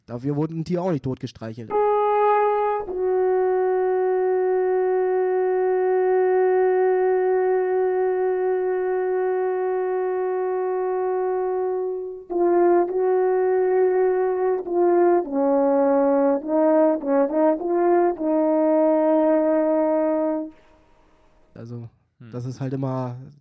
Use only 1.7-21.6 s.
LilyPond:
\new Staff \with { instrumentName = "horn" } { \time 4/4 \tempo 4 = 102 gis'2 fis'2~ | fis'1~ | fis'1~ | fis'1~ |
fis'2 f'4 fis'4~ | fis'2 f'4 cis'4~ | cis'4 dis'4 cis'8 dis'8 f'4 | dis'1 | }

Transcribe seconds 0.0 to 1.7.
Dafür wurde ein Tier auch nicht totgestreichelt.